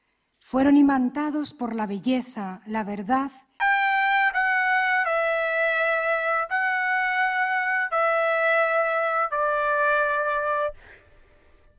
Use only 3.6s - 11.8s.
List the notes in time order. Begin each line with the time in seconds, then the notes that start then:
3.60 G5
4.33 F#5
5.05 E5
6.49 F#5
7.91 E5
9.30 D5